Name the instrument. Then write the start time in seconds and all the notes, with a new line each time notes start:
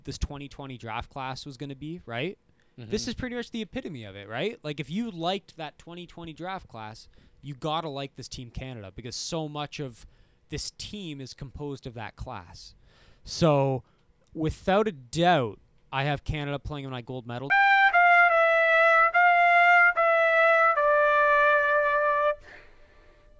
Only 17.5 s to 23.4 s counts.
trumpet
17.50 G5
17.92 F5
18.30 E5
19.13 F5
19.95 E5
20.75 D5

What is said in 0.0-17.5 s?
this 2020 draft class was going to be, right? This is pretty much the epitome of it, right? Like if you liked that 2020 draft class, you got to like this team Canada because so much of this team is composed of that class. So, without a doubt, I have Canada playing in my gold medal